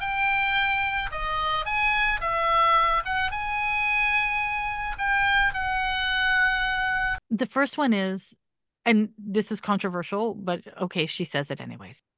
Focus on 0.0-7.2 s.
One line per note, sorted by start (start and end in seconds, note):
0.00 1.10 G5
1.11 1.65 D#5
1.65 2.20 G#5
2.20 3.03 E5
3.05 3.31 F#5
3.31 4.96 G#5
4.98 5.53 G5
5.53 7.18 F#5